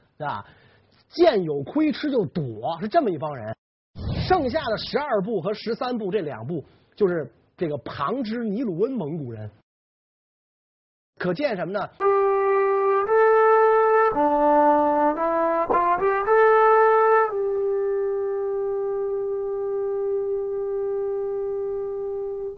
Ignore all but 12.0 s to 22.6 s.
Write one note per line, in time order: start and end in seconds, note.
12.00 13.05 G4
13.06 14.11 A4
14.14 15.15 D4
15.15 15.68 E4
15.72 15.98 F4
15.99 16.25 G4
16.26 17.29 A4
17.29 22.55 G4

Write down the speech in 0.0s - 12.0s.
是吧？见有亏吃就躲，是这么一帮人。剩下的十二部和十三部这两部，就是这个旁支尼鲁温蒙古人。可见什么呢？